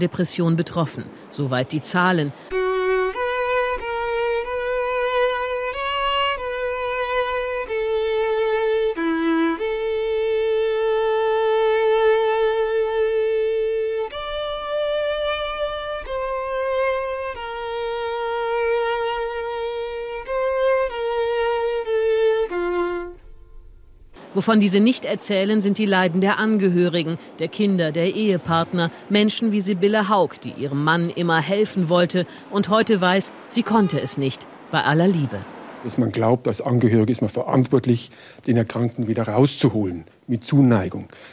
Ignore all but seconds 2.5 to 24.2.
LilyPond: \new Staff \with { instrumentName = "violin" } { \time 4/4 \tempo 4 = 93 fis'4 b'4 ais'4 b'4~ | b'4 cis''4 b'2 | a'2 e'4 a'4~ | a'1~ |
a'2 d''2~ | d''4 c''2 ais'4~ | ais'2.~ ais'8 c''8~ | c''8 ais'4. a'4 f'4 | }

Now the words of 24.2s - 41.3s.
Wovon diese nicht erzählen, sind die Leiden der Angehörigen, der Kinder, der Ehepartner, Menschen wie Sibylle Haug, die ihrem Mann immer helfen wollte und heute weiß, sie konnte es nicht, bei aller Liebe. Dass man glaubt, als Angehörige ist man verantwortlich, den Erkrankten wieder rauszuholen, mit Zuneigung.